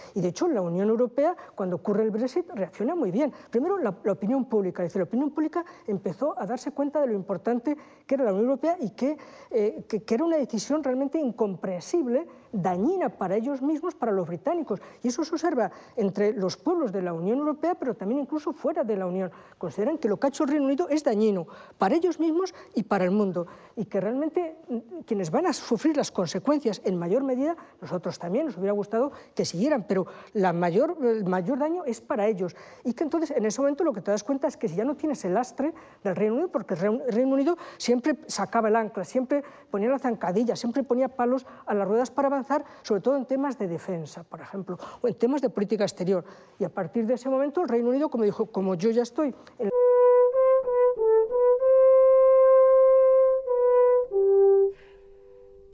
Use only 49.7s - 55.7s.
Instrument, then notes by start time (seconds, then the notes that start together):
horn
49.70 B4
50.32 C5
50.64 B4
50.97 A4
51.29 B4
51.59 C5
53.45 B4
54.11 G4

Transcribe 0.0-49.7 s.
Y de hecho, la Unión Europea, cuando ocurre el Brexit, reacciona muy bien. Primero, la, opinión pública, es decir, la opinión pública empezó a darse cuenta de lo importante que era la Unión Europea y eh, que, que era una decisión realmente incomprensible, dañina para ellos mismos, para los británicos. Y eso se observa entre los pueblos de la Unión Europea, pero también incluso fuera de la Unión. Consideran que lo que ha hecho el Reino Unido es dañino para ellos mismos y para el mundo y que realmente mm, quienes van a sufrir las consecuencias en mayor medida, nosotros también nos hubiera gustado que siguieran, pero la mayor, el mayor daño es para ellos. Y que entonces en ese momento lo que te das cuenta es que si ya no tienes el lastre del Reino Unido, porque el Reino Unido siempre sacaba el ancla, siempre ponía la zancadilla, siempre ponía palos a las ruedas para avanzar, sobre todo en temas de defensa, por ejemplo, o en temas de política exterior. Y a partir de ese momento el Reino Unido, como como yo ya estoy en